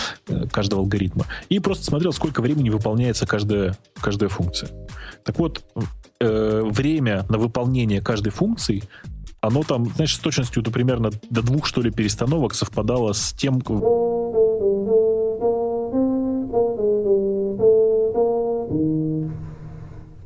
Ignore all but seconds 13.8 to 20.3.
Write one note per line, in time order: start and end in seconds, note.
13.80 14.32 A#3
14.32 14.59 A3
14.59 14.85 G3
14.85 15.40 A3
15.40 15.92 A#3
15.92 16.46 C4
16.52 16.77 A#3
16.77 17.04 G#3
17.04 17.58 G3
17.59 18.13 A3
18.14 18.68 A#3
18.70 19.24 D#3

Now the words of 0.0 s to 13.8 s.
э, каждого алгоритма. И просто смотрел, сколько времени выполняется каждая, каждая функция. Так вот, э, время на выполнение каждой функции оно там, знаешь, с точностью до примерно до двух, что ли, перестановок совпадало с тем,